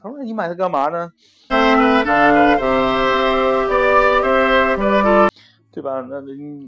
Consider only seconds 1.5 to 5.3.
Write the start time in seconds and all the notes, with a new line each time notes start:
1.50 A3 C4 C5 E5
1.79 B4
2.04 D3 D4 A4 F5
2.34 B4
2.56 C3 G4 C5 E5
3.11 C4
3.68 B3 D5
4.22 C4 C5 E5
4.76 G3 B4 D5
5.03 F4 A4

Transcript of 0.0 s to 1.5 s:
他说：“你买它干嘛呢？